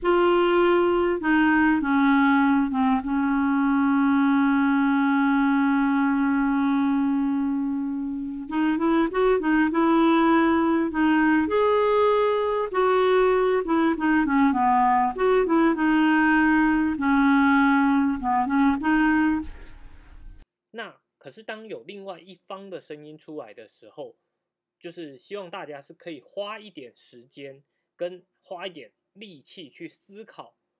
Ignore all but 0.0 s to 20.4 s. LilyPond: \new Staff \with { instrumentName = "clarinet" } { \time 4/4 \tempo 4 = 99 f'2 dis'4 cis'4~ | cis'8 c'8 cis'2.~ | cis'1~ | cis'2 dis'8 e'8 fis'8 dis'8 |
e'2 dis'4 gis'4~ | gis'4 fis'4. e'8 dis'8 cis'8 | b4 fis'8 e'8 dis'2 | cis'2 b8 cis'8 dis'4 | }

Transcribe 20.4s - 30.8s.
那可是，当有另外一方的声音出来的时候，就是希望大家是可以花一点时间，跟花一点力气去思考